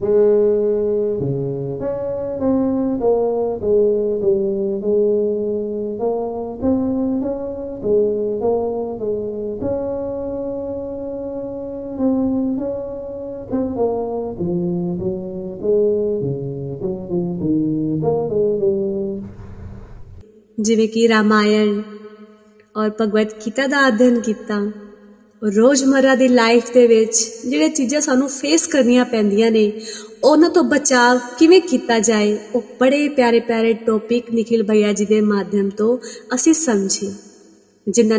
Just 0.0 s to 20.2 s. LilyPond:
\new Staff \with { instrumentName = "tuba" } { \time 4/4 \tempo 4 = 100 gis2 cis4 cis'4 | c'4 ais4 gis4 g4 | gis2 ais4 c'4 | cis'4 gis4 ais4 gis4 |
cis'1 | c'4 cis'4. c'8 ais4 | f4 fis4 gis4 cis4 | fis8 f8 dis4 ais8 gis8 g4 | }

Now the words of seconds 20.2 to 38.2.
ਜਿਵੇਂ ਕਿ ਰਾਮਾਇਣ ਔਰ ਭਗਵਤ ਗੀਤਾ ਦਾ ਅਧਿਐਨ ਕੀਤਾ ਰੋਜ਼ਮਰਾ ਦੀ ਲਾਈਫ ਦੇ ਵਿੱਚ ਜਿਹੜੇ ਚੀਜ਼ਾਂ ਸਾਨੂੰ ਫੇਸ ਕਰਨੀਆਂ ਪੈਂਦੀਆਂ ਨੇ, ਉਹਨਾਂ ਤੋਂ ਬਚਾਅ ਕਿਵੇਂ ਕੀਤਾ ਜਾਏ, ਉਹ ਬੜੇ ਪਿਆਰੇ ਪਿਆਰੇ ਟੌਪਿਕ ਨikhil ਭਈਆ ਜੀ ਦੇ ਮਾਧਿਅਮ ਤੋਂ ਅਸੀਂ ਸਮਝੇ, ਜਿਨ੍ਹਾਂ